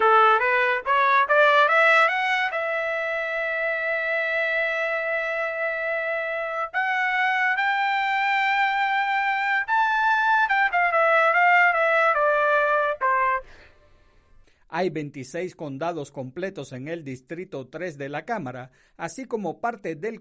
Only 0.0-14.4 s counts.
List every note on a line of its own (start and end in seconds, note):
0.00 0.39 A4
0.39 0.81 B4
0.85 1.27 C#5
1.28 1.68 D5
1.68 2.08 E5
2.08 2.50 F#5
2.51 6.71 E5
6.73 7.57 F#5
7.57 9.66 G5
9.67 10.48 A5
10.48 10.69 G5
10.72 10.92 F5
10.92 11.33 E5
11.33 11.73 F5
11.73 12.14 E5
12.14 12.98 D5
13.01 13.43 C5